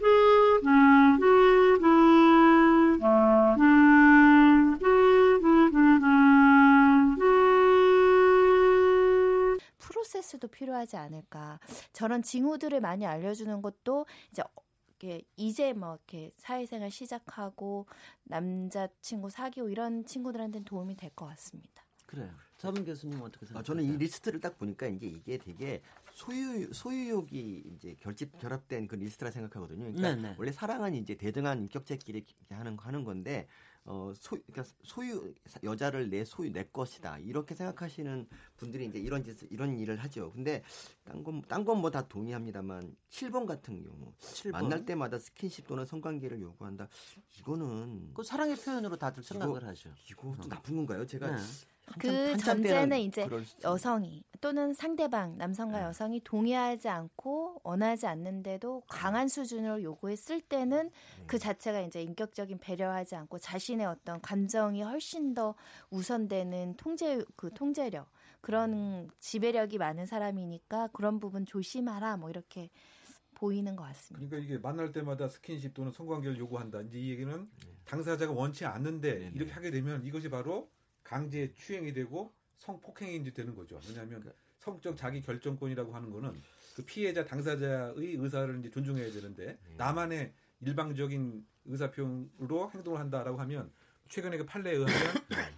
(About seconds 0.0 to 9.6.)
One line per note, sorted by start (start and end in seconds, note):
0.00 0.60 G#4
0.61 1.18 C#4
1.18 1.78 F#4
1.79 2.99 E4
2.99 3.56 A3
3.56 4.76 D4
4.80 5.39 F#4
5.39 5.69 E4
5.70 5.98 D4
5.98 7.17 C#4
7.17 9.57 F#4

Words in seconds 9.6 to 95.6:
프로세스도 필요하지 않을까. 저런 징후들을 많이 알려주는 것도 이제 이렇게 이제 뭐 이렇게 사회생활 시작하고 남자친구 사귀고 이런 친구들한테는 도움이 될 것 같습니다. 그래요. 서문 교수님 어떻게 생각하세요? 아, 저는 이 리스트를 딱 보니까 이제 이게 되게 소유 소유욕이 이제 결집 결합된 그 리스트라 생각하거든요. 그러니까 네네. 원래 사랑은 이제 대등한 인격체끼리 하는 하는 건데 어 소 그러니까 소유 여자를 내 소유 내 것이다 이렇게 생각하시는 분들이 이제 이런 짓 이런 일을 하죠. 근데 딴 건 딴 건 뭐 다 동의합니다만 7번 같은 경우 7번? 만날 때마다 스킨십 또는 성관계를 요구한다. 이거는 그 사랑의 표현으로 다들 생각을 이거, 하죠. 이것도 어. 나쁜 건가요? 제가 네. 그 전제는 이제 여성이 또는 상대방 남성과 네. 여성이 동의하지 않고 원하지 않는데도 강한 수준으로 요구했을 때는 네. 그 자체가 이제 인격적인 배려하지 않고 자신의 어떤 감정이 훨씬 더 우선되는 통제 그 통제력 그런 지배력이 많은 사람이니까 그런 부분 조심하라 뭐 이렇게 보이는 것 같습니다. 그러니까 이게 만날 때마다 스킨십 또는 성관계를 요구한다. 이제 이 얘기는 네. 당사자가 원치 않는데 이렇게 하게 되면 이것이 바로 강제 추행이 되고 성폭행이 되는 거죠. 왜냐하면 그러니까. 성적 자기 결정권이라고 하는 거는 그 피해자 당사자의 의사를 이제 존중해야 되는데 네. 나만의 일방적인 의사 표현으로 행동을 한다라고 하면 최근에 그 판례에 의하면 네.